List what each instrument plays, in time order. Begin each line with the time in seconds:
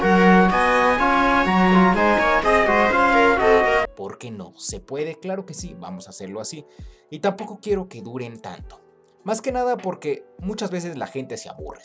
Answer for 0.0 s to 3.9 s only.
0.00 cello F#3, trombone F#4, viola A#4, trumpet F#5
0.50 cello B3, viola D#5, trumpet G#5
0.98 cello C#4, trombone F4, viola C#5
1.45 cello F#3, trombone F#4, trumpet A#5
1.73 trombone F4
1.93 cello G#3, trombone D#4, viola C5, trumpet G#5
2.19 cello A#3, viola C#5
2.43 cello C4, trombone G#4, trumpet D#5, viola D#5
2.66 cello G#3, trombone F#4, viola C5
2.91 cello C#4, trombone F4, trumpet F5
3.13 viola A#4
3.36 cello C4, trombone F#4, viola A4, trumpet D#5
3.64 cello A#3, viola A#4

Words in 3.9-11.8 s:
¿Por qué no? ¿Se puede? Claro que sí, vamos a hacerlo así. Y tampoco quiero que duren tanto. Más que nada porque muchas veces la gente se aburre.